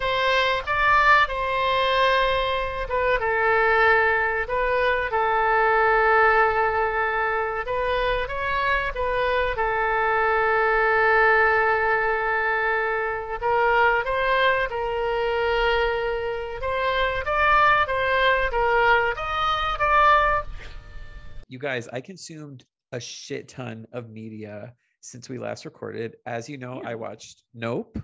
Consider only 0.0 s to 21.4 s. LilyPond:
\new Staff \with { instrumentName = "oboe" } { \time 4/4 \tempo 4 = 94 c''4 d''4 c''2~ | c''8 b'8 a'2 b'4 | a'1 | b'4 cis''4 b'4 a'4~ |
a'1~ | a'4 ais'4 c''4 ais'4~ | ais'2 c''4 d''4 | c''4 ais'4 dis''4 d''4 | }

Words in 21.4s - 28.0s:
you guys, I consumed a shit ton of media since we last recorded. As you know, yeah. I watched Nope,